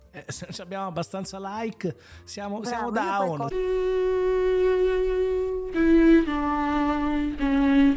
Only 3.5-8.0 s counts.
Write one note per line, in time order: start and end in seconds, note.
3.51 5.73 F#4
5.74 6.26 E4
6.26 7.37 D4
7.39 7.95 C#4